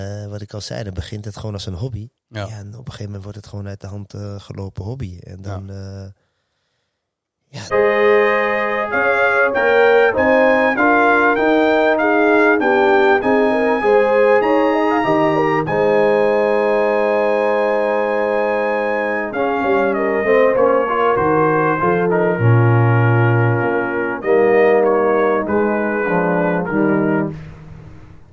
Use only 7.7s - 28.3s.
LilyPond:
<<
  \new Staff \with { instrumentName = "trumpet" } { \time 4/4 \tempo 4 = 98 dis''2 f''4 g''4 | gis''4 f''4 g''4 f''4 | g''4 gis''2 ais''4~ | ais''4 gis''2.~ |
gis''2. f''4 | dis''4 cis''4 c''4. ais'8~ | ais'2. dis''4 | cis''4 b'2 ais'4 | }
  \new Staff \with { instrumentName = "horn" } { \time 4/4 c''2 cis''2 | c''4 ais'2 gis'4 | g'4 gis'8 ais'8 c''4 cis''8 dis''16 f''16 | dis''8 ais'8 c''2.~ |
c''2. gis'8 cis''8 | ais'8 c''4 ais'4. a'4 | f'2. dis'4~ | dis'2 d'4 dis'4 | }
  \new Staff \with { instrumentName = "trombone" } { \time 4/4 gis'2. ais'4 | dis'4 f'4 dis'2 | d'4 dis'4 gis'2 | g'4 dis'2.~ |
dis'2. cis'4~ | cis'8 c'8 cis'8 f'8 fis'4 f'8 dis'8 | cis'2. ais4~ | ais4 gis4 f4 g4 | }
  \new Staff \with { instrumentName = "tuba" } { \time 4/4 gis2 cis'4 ais4 | c'4 d'4 dis'2 | b4 c'4 gis4 dis'4 | dis4 gis2.~ |
gis2. cis'8 g8~ | g8 a8 ais4 dis4 f4 | ais,2 ais4 g4~ | g4 gis2 dis4 | }
>>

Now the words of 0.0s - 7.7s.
wat ik al zei, dan begint het gewoon als een hobby. Ja. ja en op een gegeven moment wordt het gewoon uit de hand gelopen hobby. En dan, ja. ja.